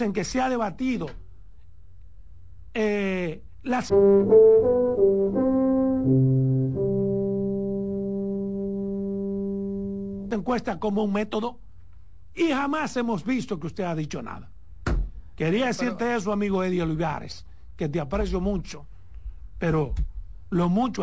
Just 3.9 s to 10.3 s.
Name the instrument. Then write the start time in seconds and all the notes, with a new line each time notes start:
tuba
3.90 G3
4.29 A3
4.62 B3
4.96 G3
5.34 C4
6.04 C3
6.74 G3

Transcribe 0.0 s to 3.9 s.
en que se ha debatido eh, las